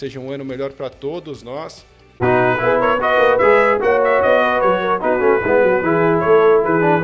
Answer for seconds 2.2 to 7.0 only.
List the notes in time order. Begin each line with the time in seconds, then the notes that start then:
2.20 B2 D#4 F#4 B4
2.58 B3 E4 G#4
2.80 A#4 C#5
3.00 F#4 B4 D#5
3.18 A#3
3.38 G#3 G#4 E5
3.80 A#3 F#4 C#5 F#5
4.04 E5
4.22 B3 D#5
4.42 B4
4.60 F#3 C#5
4.80 A#4
5.00 B3 D#4 F#4 B4
5.19 A3 C#4
5.41 G#3 B3 E4
5.62 F#3 F#4
5.82 E3 E4 G#4
6.19 A4 C#5
6.25 A3
6.63 E3 G#4 B4
6.81 D4